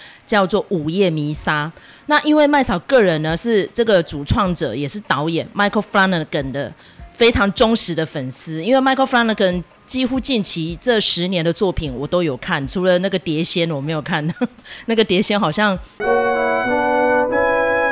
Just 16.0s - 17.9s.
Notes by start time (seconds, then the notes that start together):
16.00 A#3 F#4 C#5 F#5
16.34 E4
16.64 B3 D4 B4
17.29 C#4 E4 G#5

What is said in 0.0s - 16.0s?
叫做《午夜弥撒》。那因为麦嫂个人呢是这个主创者，也是导演 Michael Flanagan 的 非常忠实的粉丝，因为 Michael Flanagan 几乎近期这十年的作品我都有看，除了那个《碟仙》我没有看，那个《碟仙》好像